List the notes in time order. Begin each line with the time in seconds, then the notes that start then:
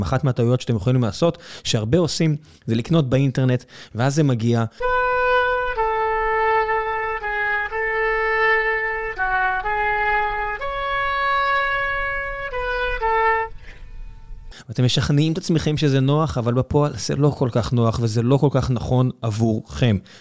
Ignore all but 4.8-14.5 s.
4.80 B4
5.76 A4
7.21 G#4
7.70 A4
9.16 F#4
9.63 G#4
10.59 C#5
12.52 B4
13.00 A4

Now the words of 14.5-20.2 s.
ואתם משכנעים את עצמכם שזה נוח, אבל בפועל זה לא כל כך נוח וזה לא כל כך נכון עבורכם.